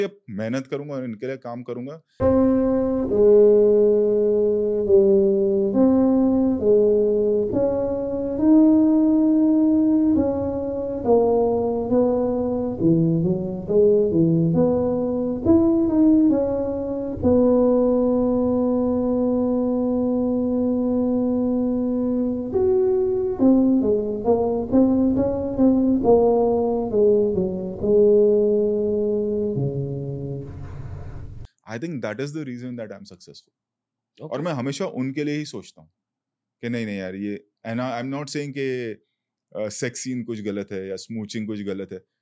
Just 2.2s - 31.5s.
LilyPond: \new Staff \with { instrumentName = "tuba" } { \time 4/4 \tempo 4 = 68 c'4 gis2 g4 | c'4 gis4 cis'4 dis'4~ | dis'4 cis'4 ais4 b4 | e8 fis8 gis8 e8 b4 e'8 dis'8 |
cis'4 b2.~ | b2. fis'4 | c'8 gis8 ais8 c'8 cis'8 c'8 ais4 | gis8 fis8 gis2 cis4 | }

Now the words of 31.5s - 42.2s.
I think that is the reason that I am successful और मैं हमेशा उनके लिए ही सोचता हूँ कि नहीं नहीं यार ये and I am not saying कि सेक्स सीन कुछ गलत है या स्मूचिंग कुछ गलत है